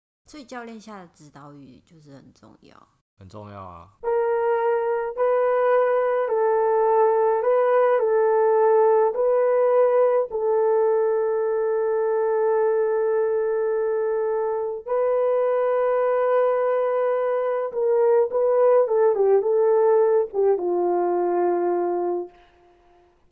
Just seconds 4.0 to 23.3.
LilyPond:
\new Staff \with { instrumentName = "horn" } { \time 4/4 \tempo 4 = 105 ais'2 b'2 | a'2 b'4 a'4~ | a'4 b'2 a'4~ | a'1~ |
a'2. b'4~ | b'1 | ais'4 b'4 a'8 g'8 a'4~ | a'8 g'8 f'2. | }